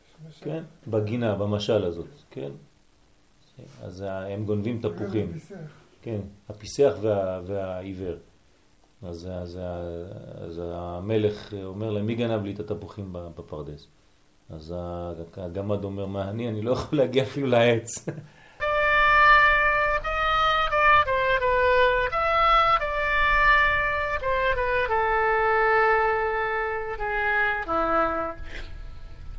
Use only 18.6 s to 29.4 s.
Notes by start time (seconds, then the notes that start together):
18.60 D5
20.03 D#5
20.70 D5
21.05 C5
21.40 B4
22.11 E5
22.80 D5
24.21 C5
24.56 B4
24.89 A4
26.98 G#4
27.66 E4